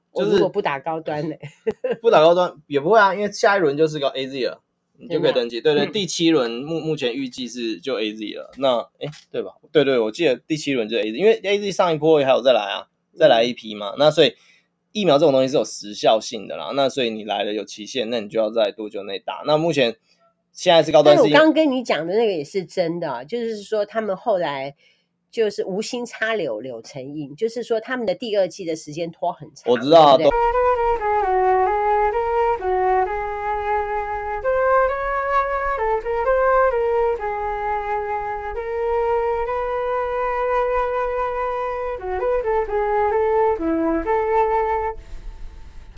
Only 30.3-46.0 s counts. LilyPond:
\new Staff \with { instrumentName = "flute" } { \time 4/4 \tempo 4 = 131 ais'8 b'8 ais'8 gis'8 fis'4 gis'4 | ais'4 fis'4 gis'2~ | gis'4 c''4 cis''2 | a'8 ais'8 c''4 ais'4 gis'4~ |
gis'2 ais'2 | b'1~ | b'4. fis'8 b'8 a'8 gis'4 | a'4 e'4 a'2 | }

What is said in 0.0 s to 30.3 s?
就是、我如果不打高端呢？不打高端也不会啊，因为下一轮就是个 AZ 了。你就可以登记，对对，嗯、第七轮目目前预计是就 A Z 了，那哎对吧？对对，我记得第七轮就 A Z，因为 A Z 上一波还有再来啊，再来一批嘛，嗯、那所以疫苗这种东西是有时效性的啦，那所以你来了有期限，那你就要在多久内打？那目前现在是高端，但我刚刚跟你讲的那个也是真的，就是说他们后来就是无心插柳柳成荫，就是说他们的第二季的时间拖很长，我知道对对？